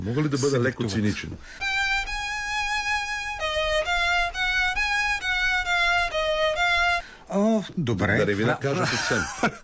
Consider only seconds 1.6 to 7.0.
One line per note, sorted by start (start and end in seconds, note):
1.60 2.05 G5
2.06 3.39 G#5
3.39 3.84 D#5
3.85 4.30 F5
4.34 4.75 F#5
4.75 5.20 G#5
5.21 5.65 F#5
5.65 6.10 F5
6.11 6.55 D#5
6.55 7.01 F5